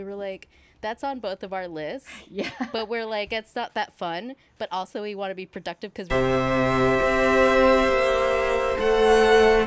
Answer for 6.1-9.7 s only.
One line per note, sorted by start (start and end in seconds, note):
6.10 6.99 C3
6.10 8.76 G4
6.10 9.67 C5
6.10 8.77 E5
7.01 7.87 C4
7.87 8.77 A#3
8.76 9.67 A3
8.76 9.65 A4
8.76 9.67 F#5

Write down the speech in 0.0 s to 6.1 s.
We were like, that's on both of our lists. yeah. but we're like it's not that fun but also we want to be productive because